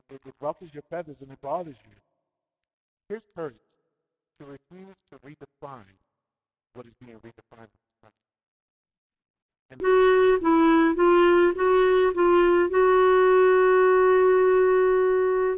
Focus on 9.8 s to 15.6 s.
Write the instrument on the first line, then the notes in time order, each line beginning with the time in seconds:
clarinet
9.80 F#4
10.41 E4
10.95 F4
11.55 F#4
12.14 F4
12.69 F#4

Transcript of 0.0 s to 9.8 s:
it, it ruffles your feathers and it bothers you. Here's courage to refuse to redefine what is being redefined and